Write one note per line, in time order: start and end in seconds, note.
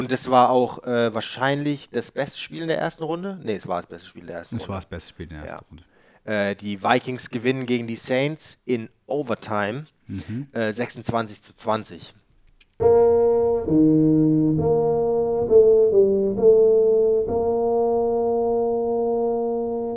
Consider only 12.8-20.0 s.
12.80 13.67 A#3
13.67 14.56 D#3
14.57 15.47 A#3
15.49 15.91 A3
15.91 16.36 G3
16.37 17.27 A3
17.28 19.96 A#3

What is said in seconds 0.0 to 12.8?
Und es war auch äh, wahrscheinlich das beste Spiel in der ersten Runde. Ne, es war das beste Spiel der ersten war Runde. das beste Spiel in der ersten Ja. Runde. Äh, die Vikings gewinnen gegen die Saints in Overtime Mhm. äh, 26 zu 20.